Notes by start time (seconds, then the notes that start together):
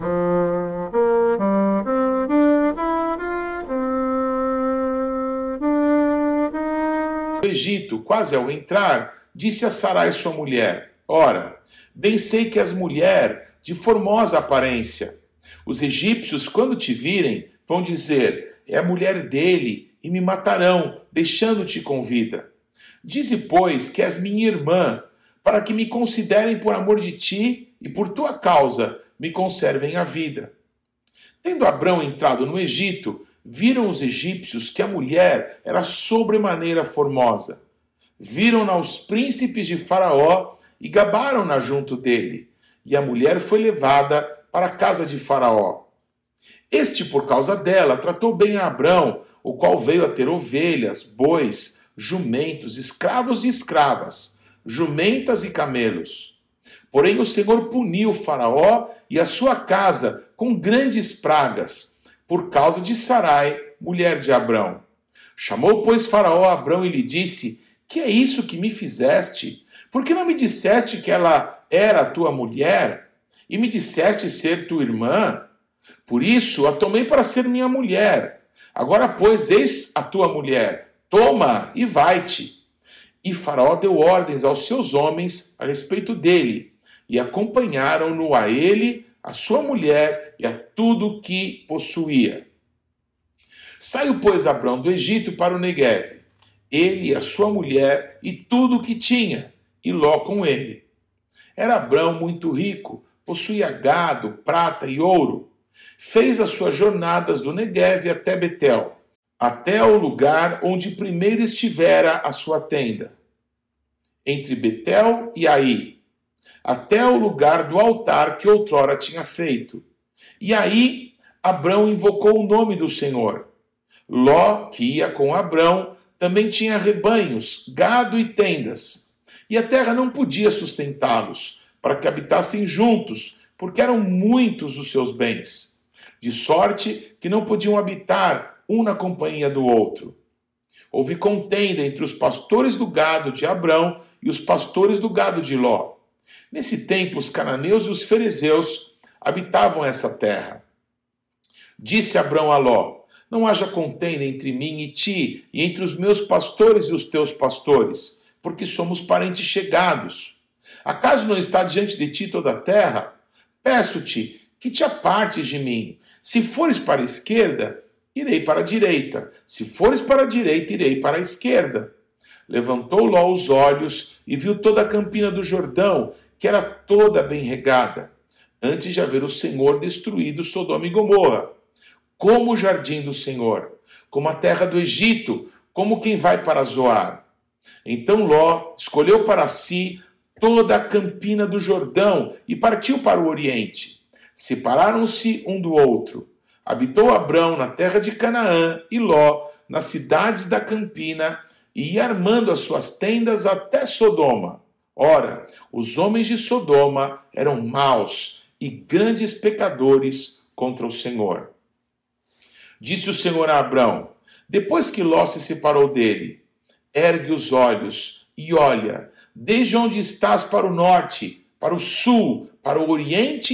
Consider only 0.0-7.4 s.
0.00 F3
0.92 A#3
1.38 G3
1.84 C4
2.28 D4
2.76 E4
3.17 F4
3.67 C4
5.59 D4
6.51 D#4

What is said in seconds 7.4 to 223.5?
Egito, quase ao entrar, disse a Sarai sua mulher: Ora, bem sei que és mulher de formosa aparência. Os egípcios, quando te virem, vão dizer: É mulher dele, e me matarão, deixando-te com vida. Dize, pois, que és minha irmã, para que me considerem por amor de ti e por tua causa me conservem a vida. Tendo Abrão entrado no Egito, viram os egípcios que a mulher era sobremaneira formosa. Viram-na os príncipes de Faraó e gabaram-na junto dele. E a mulher foi levada para a casa de Faraó. Este, por causa dela, tratou bem a Abrão, o qual veio a ter ovelhas, bois, jumentos, escravos e escravas jumentas e camelos. Porém, o Senhor puniu Faraó e a sua casa com grandes pragas, por causa de Sarai, mulher de Abrão. Chamou, pois, Faraó a Abrão e lhe disse: Que é isso que me fizeste? Por que não me disseste que ela era tua mulher? E me disseste ser tua irmã? Por isso a tomei para ser minha mulher. Agora, pois, eis a tua mulher. Toma e vai-te. E Faraó deu ordens aos seus homens a respeito dele, e acompanharam-no a ele, a sua mulher e a tudo que possuía. Saiu, pois, Abrão do Egito para o Negueve, ele e a sua mulher e tudo o que tinha, e Ló com ele. Era Abrão muito rico, possuía gado, prata e ouro. Fez as suas jornadas do Negueve até Betel até ao lugar onde primeiro estivera a sua tenda, entre Betel e Aí, até o lugar do altar que outrora tinha feito. E aí Abrão invocou o nome do Senhor. Ló, que ia com Abrão, também tinha rebanhos, gado e tendas. E a terra não podia sustentá-los, para que habitassem juntos, porque eram muitos os seus bens. De sorte que não podiam habitar um na companhia do outro. Houve contenda entre os pastores do gado de Abrão e os pastores do gado de Ló. Nesse tempo, os cananeus e os fariseus habitavam essa terra. Disse Abrão a Ló: Não haja contenda entre mim e ti, e entre os meus pastores e os teus pastores, porque somos parentes chegados. Acaso não está diante de ti toda a terra? Peço-te que te apartes de mim. Se fores para a esquerda, irei para a direita. Se fores para a direita, irei para a esquerda. Levantou Ló os olhos e viu toda a campina do Jordão, que era toda bem regada, antes de haver o Senhor destruído Sodoma e Gomorra. como o jardim do Senhor, como a terra do Egito, como quem vai para Zoar. Então Ló escolheu para si toda a campina do Jordão e partiu para o oriente. Separaram-se um do outro. Habitou Abrão na terra de Canaã e Ló nas cidades da campina e ia armando as suas tendas até Sodoma. Ora, os homens de Sodoma eram maus e grandes pecadores contra o Senhor. Disse o Senhor a Abrão, depois que Ló se separou dele: Ergue os olhos e olha, desde onde estás para o norte, para o sul, para o oriente